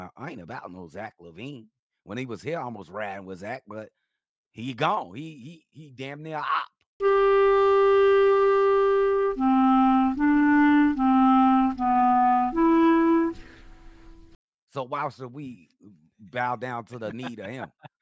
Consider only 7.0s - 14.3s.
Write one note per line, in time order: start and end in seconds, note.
7.00 9.36 G4
9.36 10.15 C4
10.15 10.94 D4
10.94 11.73 C4
11.75 12.52 B3
12.52 13.31 E4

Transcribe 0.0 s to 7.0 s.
I ain't about no Zach LaVine. When he was here, I almost ran with Zach, but he gone. He he he damn near op.